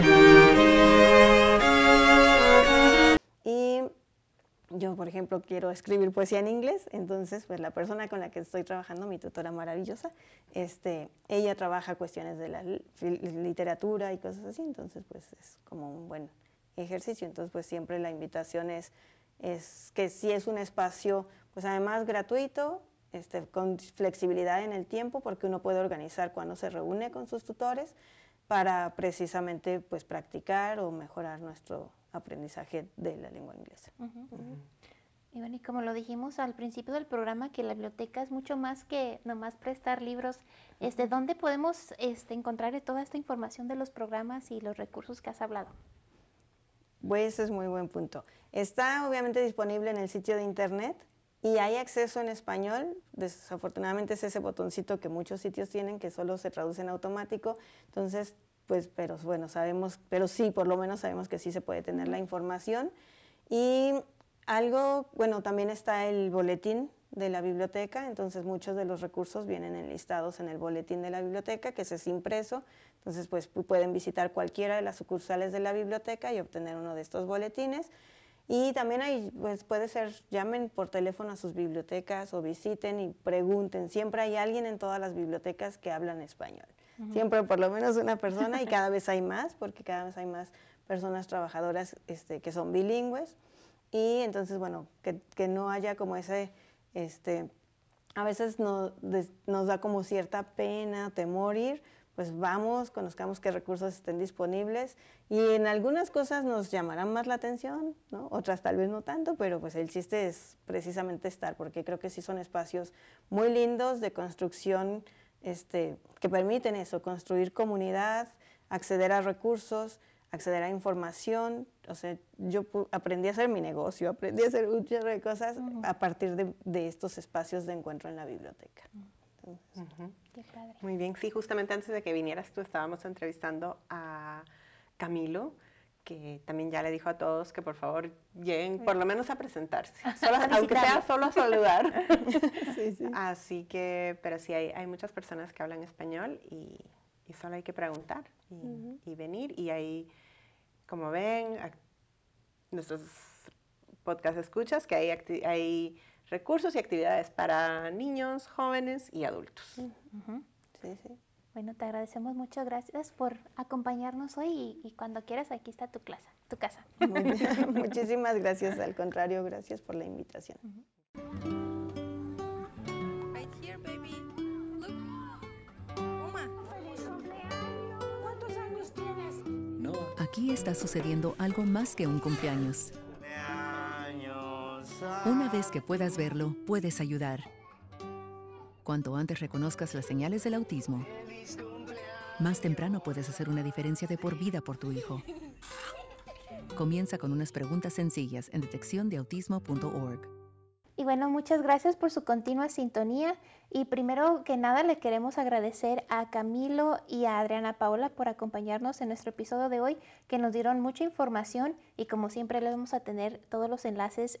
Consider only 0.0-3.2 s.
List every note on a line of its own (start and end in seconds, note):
0.00 0.54 D#3
0.00 1.04 D#4
0.00 0.53 G4
0.00 0.55 G5
0.53 1.60 G#3
0.53 1.58 C5
0.53 1.60 D#5
1.04 2.61 G#4
1.59 2.37 C#4
1.59 3.17 C#5
1.59 2.64 F5
2.37 2.63 B3
2.64 3.17 A#3
2.64 2.92 C#4
2.64 3.17 F#5
2.92 3.17 D#4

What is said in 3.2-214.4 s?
Y yo, por ejemplo, quiero escribir poesía en inglés, entonces, pues la persona con la que estoy trabajando, mi tutora maravillosa, este, ella trabaja cuestiones de la literatura y cosas así, entonces, pues es como un buen ejercicio. Entonces, pues siempre la invitación es, es que si es un espacio pues además gratuito, este, con flexibilidad en el tiempo, porque uno puede organizar cuando se reúne con sus tutores para precisamente pues, practicar o mejorar nuestro aprendizaje de la lengua inglesa. Y bueno, y como lo dijimos al principio del programa, que la biblioteca es mucho más que nomás prestar libros. Este, ¿Dónde podemos este, encontrar toda esta información de los programas y los recursos que has hablado? Pues ese es muy buen punto. Está obviamente disponible en el sitio de internet y hay acceso en español, desafortunadamente es ese botoncito que muchos sitios tienen que solo se traduce en automático, entonces, pues, pero bueno, sabemos, pero sí, por lo menos sabemos que sí se puede tener la información. Y algo, bueno, también está el boletín de la biblioteca, entonces muchos de los recursos vienen enlistados en el boletín de la biblioteca, que es impreso, entonces pues pueden visitar cualquiera de las sucursales de la biblioteca y obtener uno de estos boletines. Y también hay, pues puede ser, llamen por teléfono a sus bibliotecas o visiten y pregunten. Siempre hay alguien en todas las bibliotecas que hablan español. Siempre por lo menos una persona y cada vez hay más, porque cada vez hay más personas trabajadoras este, que son bilingües. Y entonces, bueno, que, que no haya como ese, este, a veces no, nos da como cierta pena, temor ir, pues vamos, conozcamos qué recursos estén disponibles y en algunas cosas nos llamarán más la atención, ¿no? otras tal vez no tanto, pero pues el chiste es precisamente estar, porque creo que sí son espacios muy lindos de construcción este, que permiten eso, construir comunidad, acceder a recursos, acceder a información. O sea, yo aprendí a hacer mi negocio, aprendí a hacer muchas cosas a partir de, estos espacios de encuentro en la biblioteca. Qué padre. Muy bien, sí, justamente antes de que vinieras tú estábamos entrevistando a Camilo, que también ya le dijo a todos que por favor lleguen por lo menos a presentarse, aunque sea solo a saludar. sí, sí. Así que, pero sí, hay, hay, muchas personas que hablan español y, y solo hay que preguntar y, y, venir. Y ahí, como ven, nuestros podcast escuchas que hay, hay recursos y actividades para niños, jóvenes y adultos. Sí, sí. Bueno, te agradecemos mucho, gracias por acompañarnos hoy y, cuando quieras aquí está tu clase, tu casa. Muchísimas gracias, al contrario, gracias por la invitación. Aquí está sucediendo algo más que un cumpleaños. Una vez que puedas verlo, puedes ayudar. Cuanto antes reconozcas las señales del autismo, más temprano puedes hacer una diferencia de por vida por tu hijo. Comienza con unas preguntas sencillas en detecciondeautismo.org. Y bueno, muchas gracias por su continua sintonía. Y primero que nada le queremos agradecer a Camilo y a Adriana Paola por acompañarnos en nuestro episodio de hoy, que nos dieron mucha información y como siempre les vamos a tener todos los enlaces